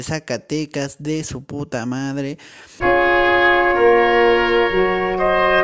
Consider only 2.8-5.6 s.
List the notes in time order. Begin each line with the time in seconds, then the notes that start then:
2.80 C#4 F4 G#4 C#5
3.74 A#3 A#4
4.70 F#3 F#4
5.18 C5 D#5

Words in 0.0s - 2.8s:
Zacatecas, de su puta madre.